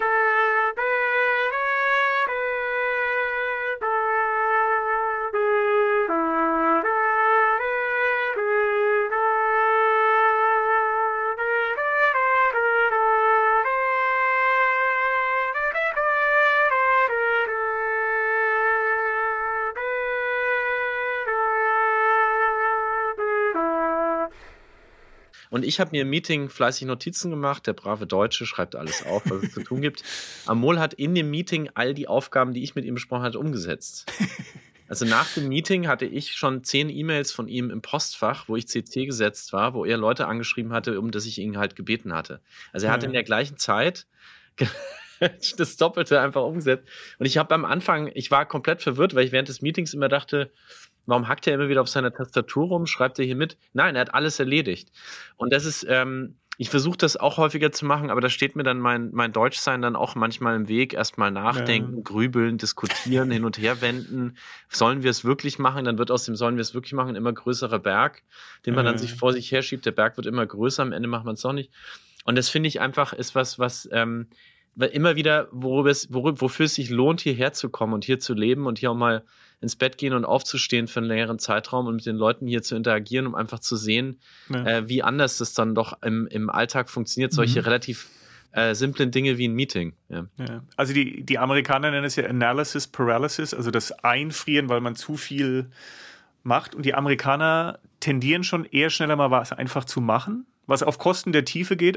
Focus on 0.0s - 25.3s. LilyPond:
\new Staff \with { instrumentName = "trumpet" } { \time 4/4 \tempo 4 = 79 a'4 b'4 cis''4 b'4~ | b'4 a'2 gis'4 | e'4 a'4 b'4 gis'4 | a'2. ais'8 d''8 |
c''8 ais'8 a'4 c''2~ | c''8 d''16 e''16 d''4 c''8 ais'8 a'4~ | a'2 b'2 | a'2~ a'8 gis'8 e'4 | }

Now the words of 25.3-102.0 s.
Und ich habe mir im Meeting fleißig Notizen gemacht. Der brave Deutsche schreibt alles auf, was es zu tun gibt. Amol hat in dem Meeting all die Aufgaben, die ich mit ihm besprochen hatte, umgesetzt. Also nach dem Meeting hatte ich schon zehn E-Mails von ihm im Postfach, wo ich CC gesetzt war, wo er Leute angeschrieben hatte, um das ich ihn halt gebeten hatte. Also er hat in der gleichen Zeit das Doppelte einfach umgesetzt. Und ich habe am Anfang, ich war komplett verwirrt, weil ich während des Meetings immer dachte, warum hackt er immer wieder auf seiner Tastatur rum, schreibt er hier mit? Nein, er hat alles erledigt. Und das ist, ähm, ich versuche das auch häufiger zu machen, aber da steht mir dann mein, mein Deutschsein dann auch manchmal im Weg. Erstmal nachdenken, ja. grübeln, diskutieren, hin und her wenden. Sollen wir es wirklich machen? Dann wird aus dem Sollen wir es wirklich machen immer größerer Berg, den man ja. dann sich vor sich herschiebt. Der Berg wird immer größer, am Ende macht man es doch nicht. Und das finde ich einfach ist was, was ähm, immer wieder, worüber es, worüber, wofür es sich lohnt, hierher zu kommen und hier zu leben und hier auch mal ins Bett gehen und aufzustehen für einen längeren Zeitraum und mit den Leuten hier zu interagieren, um einfach zu sehen, ja. äh, wie anders das dann doch im, im Alltag funktioniert, solche mhm. relativ äh, simplen Dinge wie ein Meeting. Ja. Ja. Also die, die Amerikaner nennen es ja Analysis Paralysis, also das Einfrieren, weil man zu viel macht. Und die Amerikaner tendieren schon eher schneller mal was einfach zu machen, was auf Kosten der Tiefe geht.